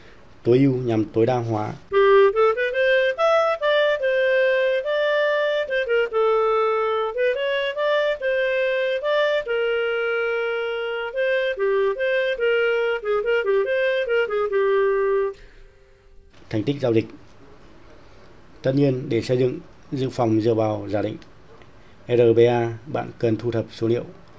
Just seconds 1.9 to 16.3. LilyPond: \new Staff \with { instrumentName = "clarinet" } { \time 4/4 \tempo 4 = 143 g'4 a'8 b'8 c''4 e''4 | d''4 c''2 d''4~ | d''4 c''8 ais'8 a'2~ | a'8 b'8 cis''4 d''4 c''4~ |
c''4 d''4 ais'2~ | ais'2 c''4 g'4 | c''4 ais'4. gis'8 ais'8 g'8 | c''4 ais'8 gis'8 g'2 | }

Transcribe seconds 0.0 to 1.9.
tối ưu nhằm tối đa hóa